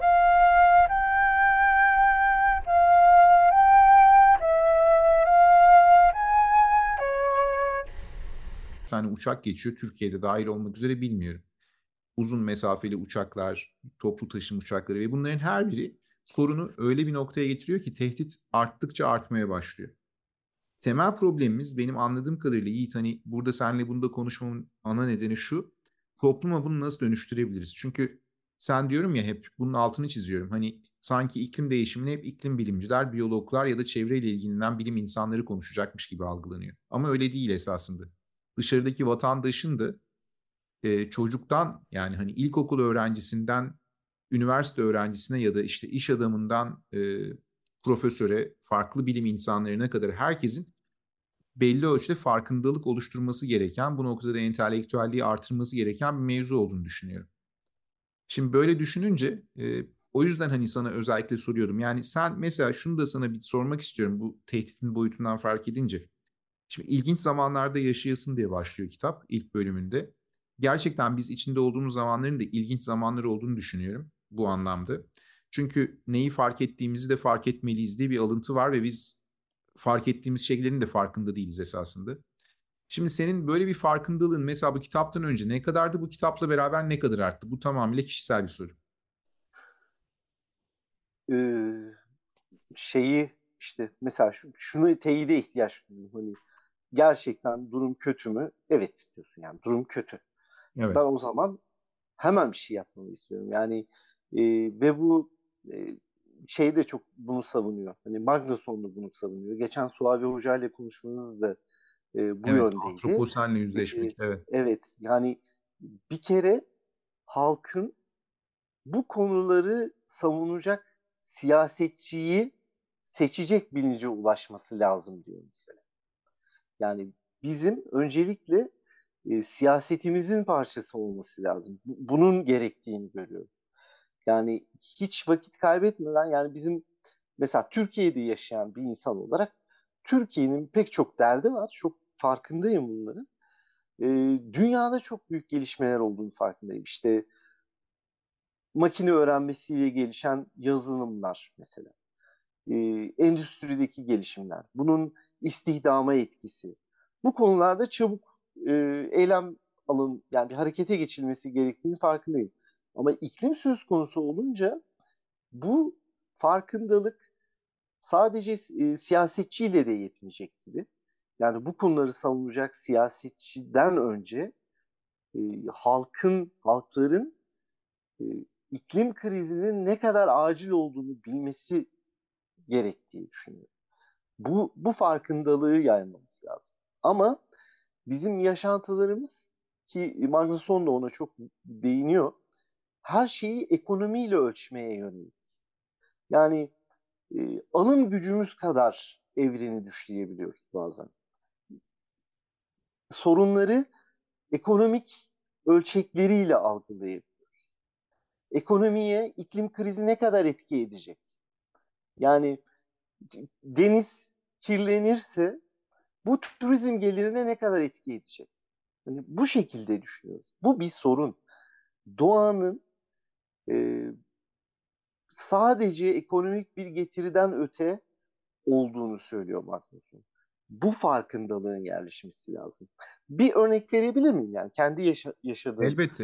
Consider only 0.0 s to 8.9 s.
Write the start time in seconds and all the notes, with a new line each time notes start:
0.00 F5
0.88 G5
2.66 F5
3.50 G5
4.40 E5
5.25 F5
6.12 G#5
6.98 C#5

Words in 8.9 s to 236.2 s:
tane uçak geçiyor Türkiye'de dahil olmak üzere bilmiyorum. Uzun mesafeli uçaklar, toplu taşım uçakları ve bunların her biri sorunu öyle bir noktaya getiriyor ki tehdit arttıkça artmaya başlıyor. Temel problemimiz benim anladığım kadarıyla Yiğit hani burada seninle bunda konuşmamın ana nedeni şu. Topluma bunu nasıl dönüştürebiliriz? Çünkü sen diyorum ya hep bunun altını çiziyorum. Hani sanki iklim değişimini hep iklim bilimciler, biyologlar ya da çevreyle ilgilenen bilim insanları konuşacakmış gibi algılanıyor. Ama öyle değil esasında. Dışarıdaki vatandaşın da e, çocuktan yani hani ilkokul öğrencisinden üniversite öğrencisine ya da işte iş adamından e, profesöre, farklı bilim insanlarına kadar herkesin belli ölçüde farkındalık oluşturması gereken, bu noktada entelektüelliği artırması gereken bir mevzu olduğunu düşünüyorum. Şimdi böyle düşününce e, o yüzden hani sana özellikle soruyorum. Yani sen mesela şunu da sana bir sormak istiyorum bu tehditin boyutundan fark edince. Şimdi ilginç zamanlarda yaşayasın diye başlıyor kitap ilk bölümünde. Gerçekten biz içinde olduğumuz zamanların da ilginç zamanlar olduğunu düşünüyorum bu anlamda. Çünkü neyi fark ettiğimizi de fark etmeliyiz diye bir alıntı var ve biz fark ettiğimiz şeylerin de farkında değiliz esasında. Şimdi senin böyle bir farkındalığın mesela bu kitaptan önce ne kadardı bu kitapla beraber ne kadar arttı? Bu tamamıyla kişisel bir soru. Ee, şeyi işte mesela şunu teyide ihtiyaç duyuyorum. Hani gerçekten durum kötü mü? Evet diyorsun yani durum kötü. Evet. Ben o zaman hemen bir şey yapmamı istiyorum. Yani e, ve bu e, şey de çok bunu savunuyor. Hani Magnusson da bunu savunuyor. Geçen Suavi Hoca ile konuşmanız da e, bu evet, yöndeydi. Antroposenle yüzleşmek. E, evet. Evet. Yani bir kere halkın bu konuları savunacak siyasetçiyi seçecek bilince ulaşması lazım diyor mesela. Yani bizim öncelikle e, siyasetimizin parçası olması lazım. Bunun gerektiğini görüyorum. Yani hiç vakit kaybetmeden yani bizim mesela Türkiye'de yaşayan bir insan olarak Türkiye'nin pek çok derdi var. Çok farkındayım bunların. E, dünyada çok büyük gelişmeler olduğunu farkındayım. İşte makine öğrenmesiyle gelişen yazılımlar mesela. E, endüstrideki gelişimler. Bunun istihdama etkisi. Bu konularda çabuk e, eylem alın yani bir harekete geçilmesi gerektiğini farkındayım. Ama iklim söz konusu olunca bu farkındalık sadece e, siyasetçiyle de yetmeyecek gibi. Yani bu konuları savunacak siyasetçiden önce e, halkın, halkların e, iklim krizinin ne kadar acil olduğunu bilmesi gerektiği düşünüyorum. Bu, bu farkındalığı yaymamız lazım. Ama bizim yaşantılarımız ki Magnusson da ona çok değiniyor. Her şeyi ekonomiyle ölçmeye yönelik. Yani e, alım gücümüz kadar evreni düşleyebiliyoruz bazen. Sorunları ekonomik ölçekleriyle algılayabiliyoruz. Ekonomiye iklim krizi ne kadar etki edecek? Yani deniz kirlenirse bu turizm gelirine ne kadar etki edecek? Yani bu şekilde düşünüyoruz. Bu bir sorun. Doğanın e, sadece ekonomik bir getiriden öte olduğunu söylüyor Magnusson. Bu farkındalığın yerleşmesi lazım. Bir örnek verebilir miyim? Yani kendi yaşa yaşadığım elbette,